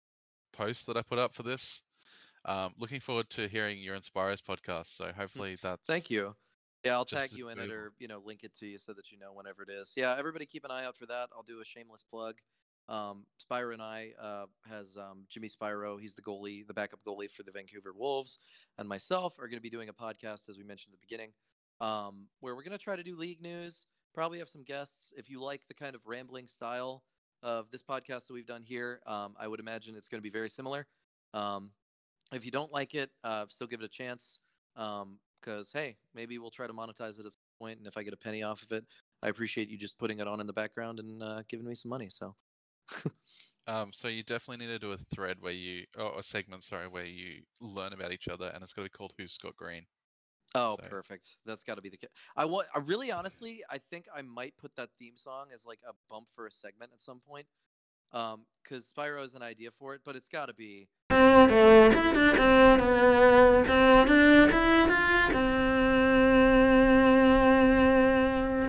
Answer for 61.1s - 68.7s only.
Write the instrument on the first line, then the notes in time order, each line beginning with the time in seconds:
cello
61.10 C4
61.49 A3
61.95 E4
62.14 D4
62.37 C4
62.79 B3
63.68 C4
64.07 D4
64.51 E4
64.88 F4
65.33 C4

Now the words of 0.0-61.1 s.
post that I put up for this. Um, looking forward to hearing your Inspires podcast. So hopefully that's Thank you. Yeah, I'll tag you in it or you know link it to you so that you know whenever it is. Yeah, everybody keep an eye out for that. I'll do a shameless plug. Um, Spyro and I uh, has um, Jimmy Spyro. He's the goalie, the backup goalie for the Vancouver Wolves, and myself are going to be doing a podcast as we mentioned at the beginning, um, where we're going to try to do league news. Probably have some guests. If you like the kind of rambling style, of this podcast that we've done here. Um, I would imagine it's going to be very similar. Um, if you don't like it, uh, still give it a chance. Because hey, maybe we'll try to monetize it at some point, and if I get a penny off of it, I appreciate you just putting it on in the background and uh, giving me some money. So. Um, so you definitely need to do a thread where you, or a segment, sorry, where you learn about each other, and it's going to be called "Who's Scott Green." Oh, So- perfect. That's got to be the case. I want. I really, honestly, I think I might put that theme song as like a bump for a segment at some point. Um, because Spyro has an idea for it, but it's got to be.